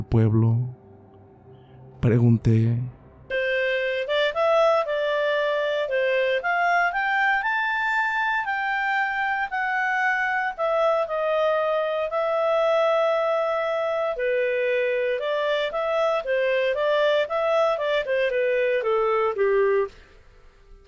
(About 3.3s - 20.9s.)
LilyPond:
\new Staff \with { instrumentName = "clarinet" } { \time 4/4 \tempo 4 = 116 c''4. d''8 e''4 d''4~ | d''4 c''4 f''4 g''4 | a''2 g''2 | fis''2 e''4 dis''4~ |
dis''4 e''2.~ | e''4 b'2 d''4 | e''4 c''4 d''4 e''4 | d''8 c''8 b'4 a'4 g'4 | }